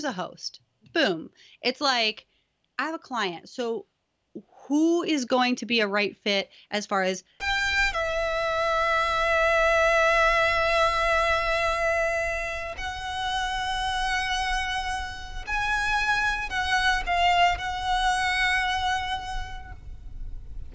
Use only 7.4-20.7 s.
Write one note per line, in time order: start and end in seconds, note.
7.40 7.93 G5
7.93 12.75 E5
12.77 15.45 F#5
15.46 16.49 G#5
16.49 17.03 F#5
17.06 17.58 F5
17.58 19.72 F#5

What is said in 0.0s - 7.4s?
a host. Boom. It's like, I have a client. So who is going to be a right fit as far as